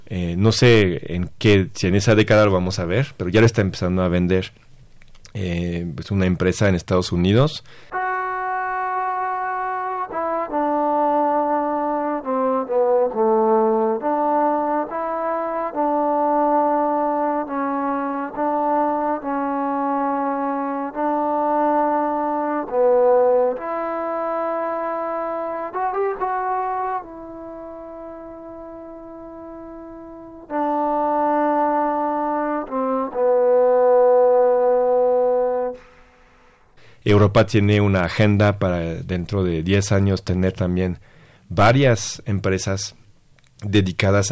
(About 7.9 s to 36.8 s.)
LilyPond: \new Staff \with { instrumentName = "trombone" } { \time 4/4 \tempo 4 = 69 fis'2~ fis'8 e'8 d'4~ | d'4 c'8 b8 a4 d'4 | e'4 d'2 cis'4 | d'4 cis'2 d'4~ |
d'4 b4 e'2~ | e'8 fis'16 g'16 fis'4 e'2~ | e'2 d'2~ | d'8 c'8 b2. | }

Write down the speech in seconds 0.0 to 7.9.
Eh, no sé en qué, si en esa década lo vamos a ver, pero ya lo está empezando a vender eh, pues una empresa en Estados Unidos.